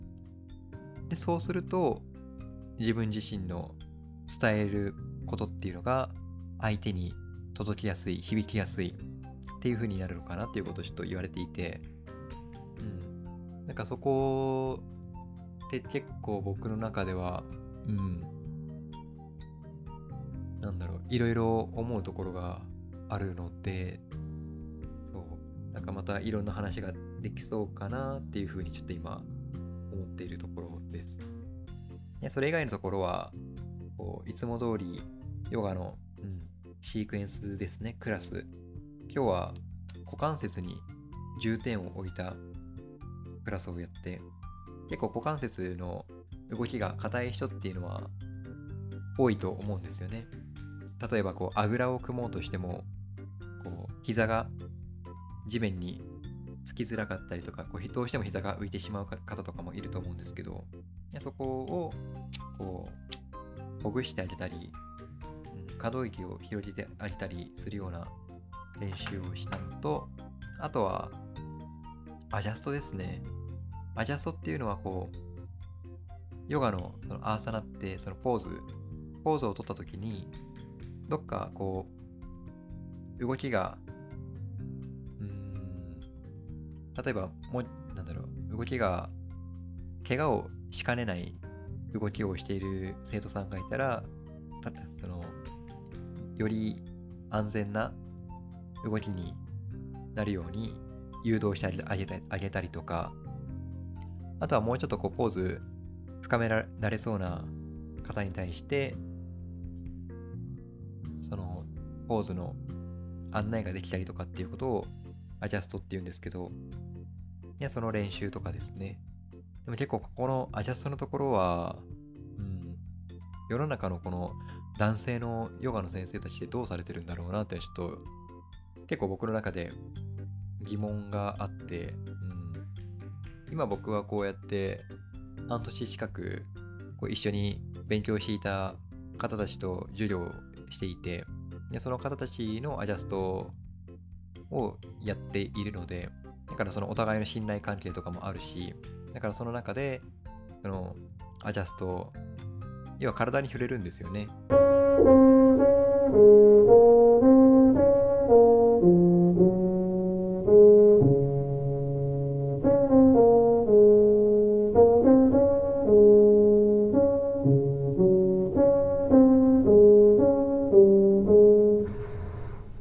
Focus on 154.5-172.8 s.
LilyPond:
\new Staff \with { instrumentName = "tuba" } { \time 4/4 \tempo 4 = 111 cis'4 c'4 cis'4 gis4 | ais4 c'4 cis'4 ais4 | f4 fis2 gis4 | cis2. cis'8 c'8 |
ais4 gis2 ais8 c'8 | cis'4 gis2 cis'4 | cis4 fis4 cis'4 c'4 | gis4 cis'4 g4 gis4 | }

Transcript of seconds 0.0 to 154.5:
でそうすると自分自身の伝えることっていうのが相手に届きやすい響きやすいっていう風になるのかなっていうことをちょっと言われていて。うん。なんかそこって結構僕の中ではうん。なんだろういろいろ思うところがあるのでなんかまたいろんな話ができそうかなっていうふうにちょっと今思っているところです。でそれ以外のところはこういつも通りヨガの、うん、シークエンスですねクラス今日は股関節に重点を置いたクラスをやって結構股関節の動きが硬い人っていうのは多いと思うんですよね。例えばこうあぐらを組もうとしてもこう膝が地面につきづらかったりとかこうどうしても膝が浮いてしまう方とかもいると思うんですけどそこをこうほぐしてあげたり、うん、可動域を広げてあげたりするような練習をしたのとあとはアジャストですね。アジャストっていうのはこうヨガのそのアーサナってそのポーズポーズを取った時にどっかこう、動きが、例えば、もう、なんだろう、動きが、怪我をしかねない動きをしている生徒さんがいたら、たその、より安全な動きになるように誘導してあげたあげたりとか、あとはもうちょっとこうポーズ深められそうな方に対して、そのポーズの案内ができたりとかっていうことをアジャストっていうんですけど、その練習とかですね。でも結構ここのアジャストのところは、うん、世の中のこの男性のヨガの先生たちってどうされてるんだろうなってちょっと結構僕の中で疑問があって、うん、今僕はこうやって半年近くこう一緒に勉強していた方たちと授業していて、でその方たちのアジャストをやっているので、だからそのお互いの信頼関係とかもあるし、だからその中で、そのアジャスト、要は体に触れるんですよね。